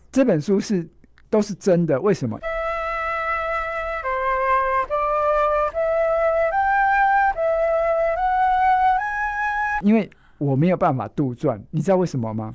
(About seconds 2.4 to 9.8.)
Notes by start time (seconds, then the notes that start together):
2.41 E5
4.03 C5
4.89 D5
5.73 E5
6.51 G5
7.35 E5
8.15 F#5
8.98 G#5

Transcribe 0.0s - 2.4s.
这本书是都是真的。为什么？